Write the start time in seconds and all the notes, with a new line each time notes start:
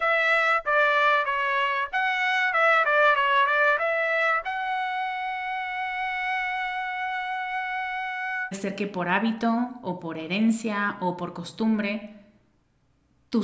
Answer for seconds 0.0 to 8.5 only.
0.00 E5
0.65 D5
1.25 C#5
1.92 F#5
2.53 E5
2.84 D5
3.16 C#5
3.46 D5
3.79 E5
4.44 F#5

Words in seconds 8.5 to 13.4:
ser que por hábito o por herencia o por costumbre tu